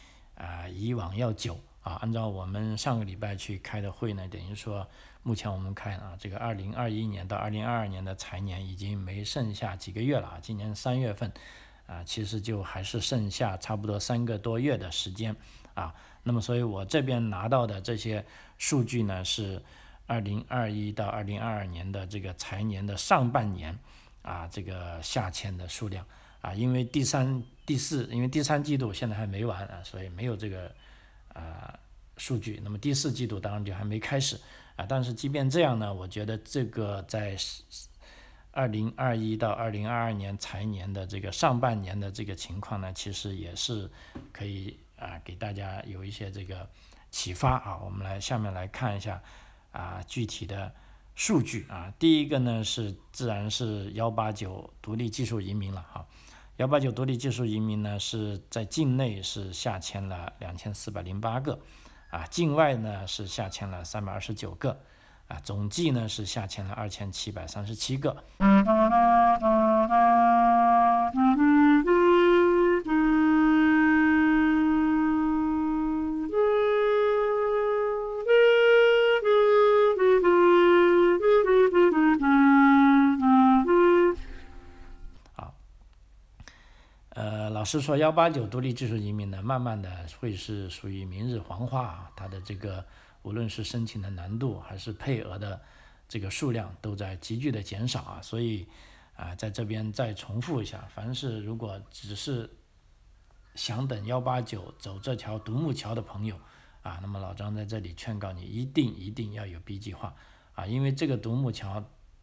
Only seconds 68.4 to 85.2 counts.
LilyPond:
\new Staff \with { instrumentName = "clarinet" } { \time 4/4 \tempo 4 = 122 g8 a8 ais4 a4 ais4~ | ais4. c'8 d'4 f'4~ | f'4 dis'2.~ | dis'1 |
gis'1 | ais'2 gis'4. fis'8 | f'2 gis'8 fis'8 f'8 dis'8 | cis'2 c'4 f'4 | }